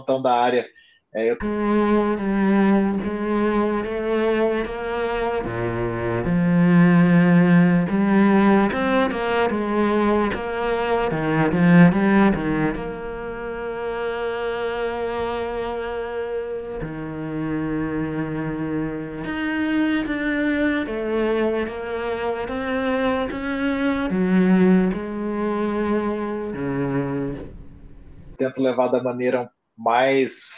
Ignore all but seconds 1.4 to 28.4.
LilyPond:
\new Staff \with { instrumentName = "cello" } { \time 4/4 \tempo 4 = 74 gis4 g4 gis4 a4 | ais4 ais,4 f2 | g4 c'8 ais8 gis4 ais4 | dis8 f8 g8 dis8 ais2~ |
ais2. dis4~ | dis2 dis'4 d'4 | a4 ais4 c'4 cis'4 | fis4 gis2 cis4 | }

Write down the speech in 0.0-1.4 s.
tão da área é, eu